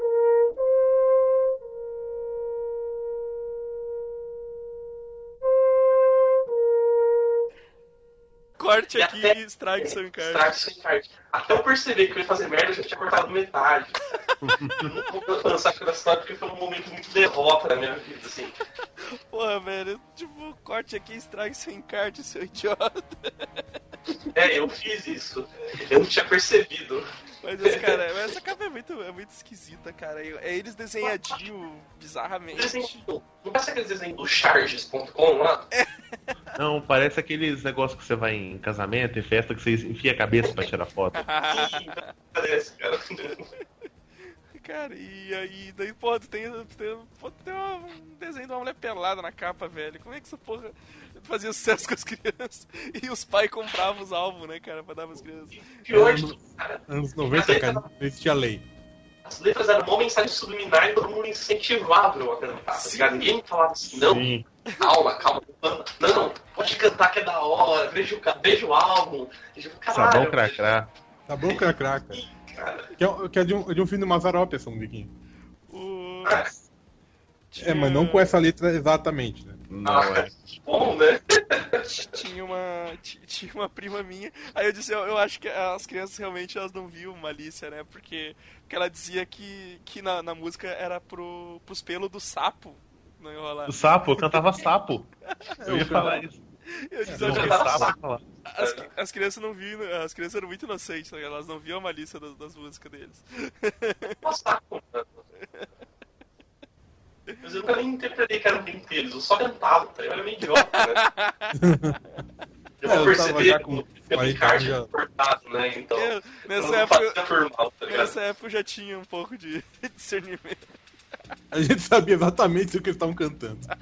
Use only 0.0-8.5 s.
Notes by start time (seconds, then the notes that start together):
0.00 A#4
0.56 C5
1.61 A#4
5.41 C5
6.47 A#4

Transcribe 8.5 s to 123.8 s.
Corte E aqui até- e estrague seu encarte. Estrague sem encarte. Até eu perceber que eu ia fazer merda, eu já tinha cortado metade. eu nunca vou cansar pela história porque foi um momento muito derrota na minha vida, assim. Porra, velho, tipo, corte aqui e estrague seu encarte, seu idiota. É, eu fiz isso. Eu não tinha percebido. Mas cara, mas essa capa é muito, é muito esquisita, cara. É eles desenhadinho bizarramente. Desenho, não parece aquele desenho do charges.com lá? Não, parece aqueles negócios que você vai em casamento, em festa, que você enfia a cabeça pra tirar foto. Ih, Parece, cara. Cara, e aí, daí, pô, tu tem, tu tem, pô, tu tem um desenho de uma mulher pelada na capa, velho. Como é que essa porra fazia sucesso com as crianças? E os pais compravam os álbuns, né, cara, pra dar pras crianças. Pior de tudo, cara. Anos 90, cara, não existia lei. As letras eram uma mensagem subliminar e todo mundo incentivava eu a cantar, tá Sim. Ninguém falava assim, não, Sim. calma, calma, não, pode cantar que é da hora, veja o, veja o álbum, veja o caralho. Sabão cracrá. Tá bom, cracra, cara. Que é, que é de, um, de um filme do Mazarop, essa musiquinha. O... É, mas não com essa letra exatamente, né? Não, ah, é. bom, né? tinha uma ti- tinha uma prima minha aí eu disse eu, eu acho que as crianças realmente elas não viam malícia né porque, porque ela dizia que, que na, na música era pro, pros pelos do sapo não enrolar O sapo, eu cantava sapo. Eu ia falar isso. eu que as, as crianças não viam as crianças eram muito inocentes né? elas não viam a malícia das, das músicas deles Posso estar contando. Mas eu nunca nem interpretei que eram inteiros, eu só cantava, tá? eu era meio idiota, né? Eu É, perceber já com o meu 40 encarte já. é cortado, né? Então. Eu- nessa época tá nessa época eu já tinha um pouco de discernimento A gente sabia exatamente o que eles estavam cantando.